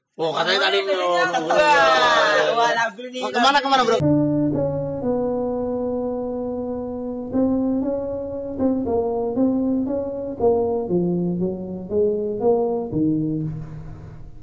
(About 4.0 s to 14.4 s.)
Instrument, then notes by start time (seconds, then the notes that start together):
tuba
4.00 D4
4.53 C#4
5.02 B3
7.32 C4
7.81 C#4
8.59 C4
8.86 A#3
9.35 C4
9.86 C#4
10.39 A#3
10.88 F3
11.39 F#3
11.89 G#3
12.40 A#3
12.91 D#3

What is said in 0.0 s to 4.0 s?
Oh, katanya tadi Oh, ke mana ke mana bro?